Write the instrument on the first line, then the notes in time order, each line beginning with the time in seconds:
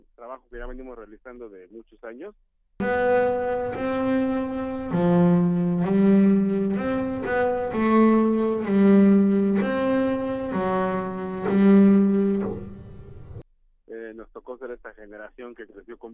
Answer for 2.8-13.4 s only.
double bass
2.80 B3
3.74 C4
4.91 F3
5.84 G3
6.76 C4
7.25 B3
7.72 A3
8.65 G3
9.61 C4
10.52 F#3
11.48 G3